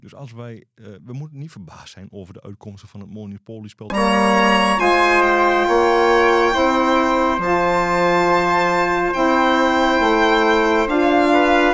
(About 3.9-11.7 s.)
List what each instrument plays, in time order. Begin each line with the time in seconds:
3.90 bassoon G3, saxophone A#3, violin A#5
3.96 trumpet C#5
4.77 bassoon G#3, saxophone F4, trumpet C5, violin G#5
5.22 violin G5
5.67 bassoon A#3, trumpet C#5
6.51 bassoon C4, saxophone E4, trumpet C5
7.38 bassoon F3, saxophone F4, violin A5
9.13 bassoon C4, saxophone E4, violin G5
9.99 bassoon A3
10.86 bassoon D4, saxophone F4, violin F5
11.32 trumpet B4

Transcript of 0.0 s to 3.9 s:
Dus als wij, eh, we moeten niet verbaasd zijn over de uitkomsten van het monopoliespel